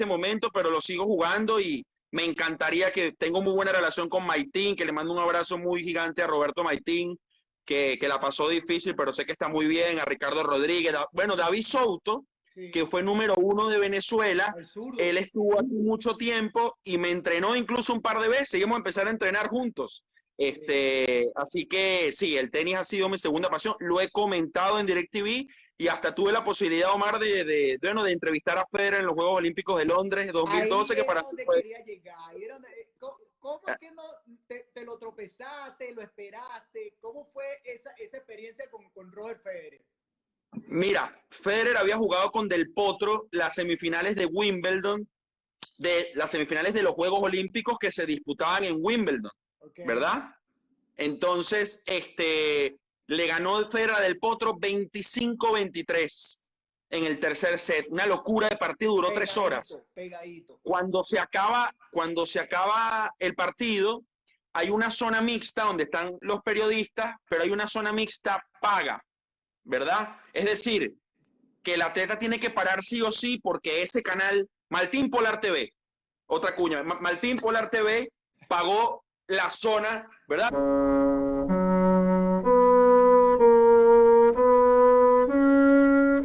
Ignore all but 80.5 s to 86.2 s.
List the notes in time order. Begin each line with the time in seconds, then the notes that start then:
80.50 C#3
81.47 F#3
82.42 B3
83.38 A#3
84.34 B3
85.27 C#4